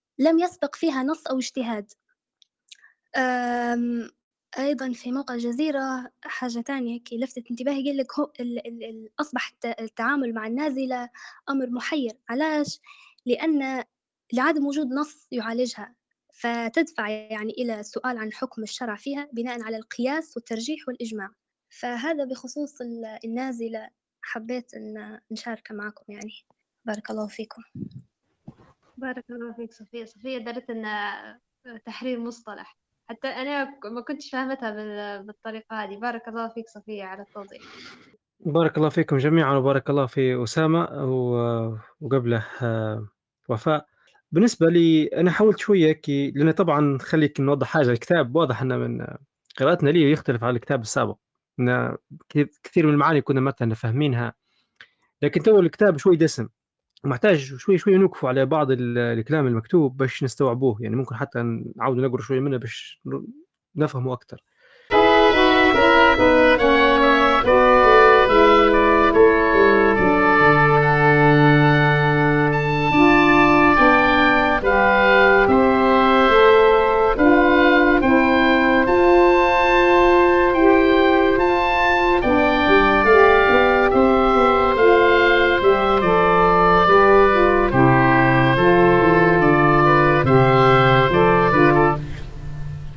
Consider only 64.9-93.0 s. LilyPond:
<<
  \new Staff \with { instrumentName = "oboe" } { \time 4/4 \tempo 4 = 71 e''2 fis''8 e''8 d''4 | e''8 d''8 cis''4 d''4 fis''4~ | fis''4 a''4. g''4 f''8~ | f''8 e''2 f''4 g''8~ |
g''8 a''2 g''4 a''8~ | a''8 g''4 f''4 e''4 f''8~ | f''8 e''8 d''2 c''4~ | c''4 d''4 e''4 d''4 | }
  \new Staff \with { instrumentName = "oboe" } { \time 4/4 b'4 ais'8 b'8 cis''4 b'4~ | b'4 a'2.~ | a'4. d''2 b'8~ | b'8 c''2 b'4 c''8~ |
c''1~ | c''8 d''2 c''4.~ | c''2 b'4 g'4 | a'4. b'8 c''4. b'16 a'16 | }
  \new Staff \with { instrumentName = "saxophone" } { \time 4/4 gis'8 fis'8 e'8 dis'8 cis'4 fis'4 | e'2 d'2~ | d'4. f'4 d'4 g'8~ | g'4. a'4 f'4 e'8~ |
e'8 f'2 g'4 f'8~ | f'8 d'4 g'2 f'8~ | f'8 g'8 a'4 g'8 f'8 e'4 | f'2 g'4 a'8 f'8 | }
  \new Staff \with { instrumentName = "tuba" } { \time 4/4 e'8 dis'8 cis'8 b8 ais4 b8 a8 | gis4 a8 g8 fis8 d4.~ | d4. d'4 b4 g8~ | g8 c'4 a4 d'4 c'8~ |
c'8 f'2 e'4 f'8~ | f'8 b8 g8 a8 b8 c'8 b8 a8~ | a8 g8 f4 g4 c4 | f8 e8 d4 c4 f8 d8 | }
>>